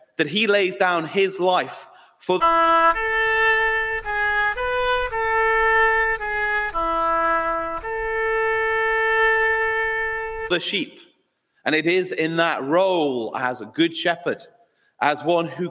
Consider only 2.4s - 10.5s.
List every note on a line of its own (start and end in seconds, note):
2.40 2.94 E4
2.94 4.02 A4
4.04 4.56 G#4
4.56 5.10 B4
5.11 6.19 A4
6.19 6.72 G#4
6.72 7.80 E4
7.83 10.50 A4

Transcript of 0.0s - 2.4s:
that he lays down his life for